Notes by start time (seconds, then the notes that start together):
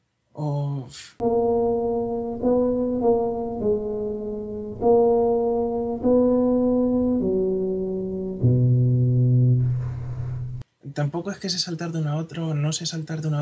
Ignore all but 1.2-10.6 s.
1.20 A#3
2.42 B3
3.01 A#3
3.59 G#3
4.82 A#3
6.03 B3
7.21 F#3
8.42 B2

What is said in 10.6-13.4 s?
tampoco es que sé saltar de uno a otro, no sé saltar de uno a